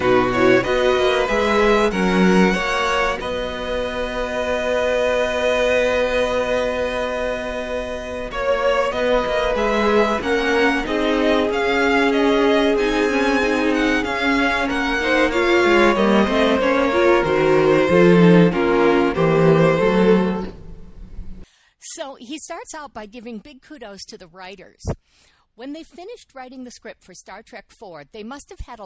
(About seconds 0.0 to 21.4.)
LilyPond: <<
  \new Staff \with { instrumentName = "violin" } { \time 4/4 \tempo 4 = 94 b'8 cis''8 dis''4 e''4 fis''4~ | fis''4 dis''2.~ | dis''1~ | dis''4 cis''4 dis''4 e''4 |
fis''4 dis''4 f''4 dis''4 | gis''4. fis''8 f''4 fis''4 | f''4 dis''4 cis''4 c''4~ | c''4 ais'4 c''2 | }
  \new Staff \with { instrumentName = "violin" } { \time 4/4 fis'4 b'2 ais'4 | cis''4 b'2.~ | b'1~ | b'4 cis''4 b'2 |
ais'4 gis'2.~ | gis'2. ais'8 c''8 | cis''4. c''4 ais'4. | a'4 f'4 g'4 a'4 | }
  \new Staff \with { instrumentName = "viola" } { \time 4/4 dis'8 e'8 fis'4 gis'4 cis'4 | fis'1~ | fis'1~ | fis'2. gis'4 |
cis'4 dis'4 cis'2 | dis'8 cis'8 dis'4 cis'4. dis'8 | f'4 ais8 c'8 cis'8 f'8 fis'4 | f'8 dis'8 cis'4 ais4 a4 | }
  \new Staff \with { instrumentName = "cello" } { \time 4/4 b,4 b8 ais8 gis4 fis4 | ais4 b2.~ | b1~ | b4 ais4 b8 ais8 gis4 |
ais4 c'4 cis'2 | c'2 cis'4 ais4~ | ais8 gis8 g8 a8 ais4 dis4 | f4 ais4 e4 fis4 | }
>>